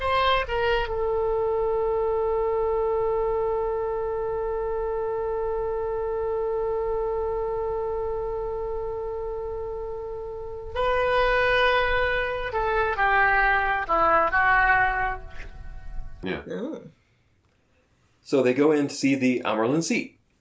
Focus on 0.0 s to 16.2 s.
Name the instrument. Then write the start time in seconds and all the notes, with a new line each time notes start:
oboe
0.00 C5
0.48 A#4
0.88 A4
10.74 B4
12.52 A4
12.96 G4
13.88 E4
14.31 F#4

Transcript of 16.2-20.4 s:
Tarabon. Yeah. Oh. So they go in to see the Amyrlin seat.